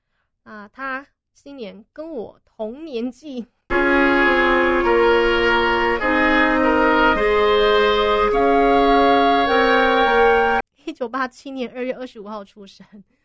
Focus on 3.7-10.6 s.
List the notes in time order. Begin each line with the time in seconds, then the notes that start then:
3.70 C#4 F4 G#4 C#5
4.25 C4
4.83 A#3 A#4
5.99 C4 D#4 G#4 D#5
6.63 A#4
7.14 G#3 G#4 C5
8.31 C#4 C#5 F5
9.46 C4 A#4 G5
10.05 A#3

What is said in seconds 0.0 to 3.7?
啊，他今年跟我同年纪，